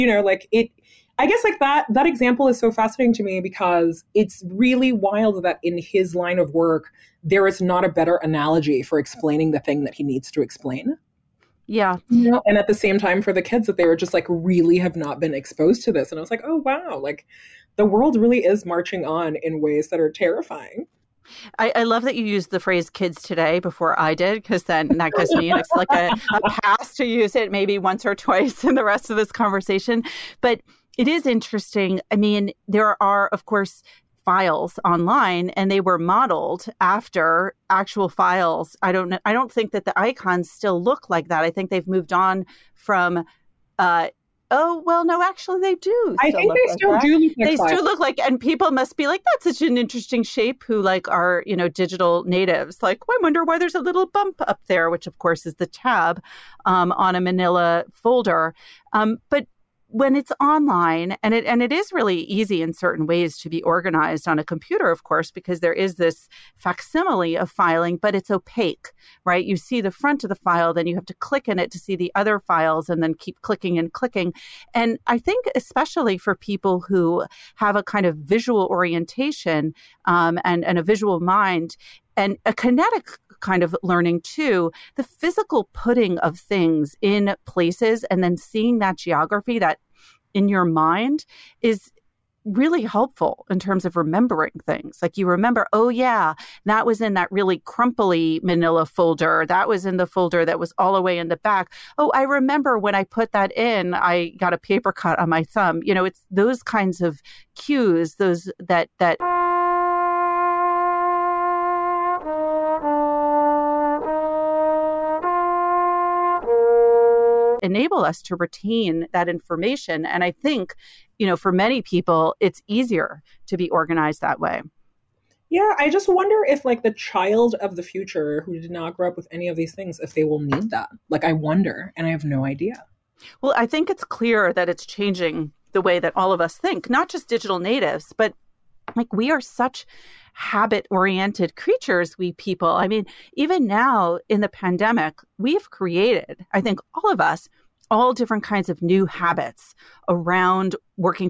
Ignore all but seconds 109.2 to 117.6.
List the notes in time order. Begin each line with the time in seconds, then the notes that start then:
109.20 F4
112.21 D#4
112.81 D4
114.04 D#4
115.22 F4
116.43 A#3